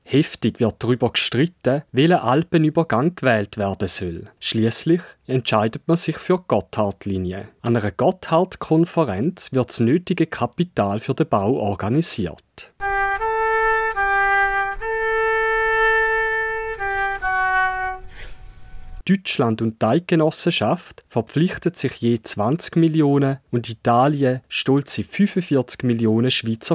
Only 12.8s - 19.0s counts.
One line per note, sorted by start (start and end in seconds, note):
12.80 13.19 G4
13.19 13.95 A4
13.95 14.75 G4
14.80 16.78 A4
16.78 17.18 G4
17.21 18.01 F#4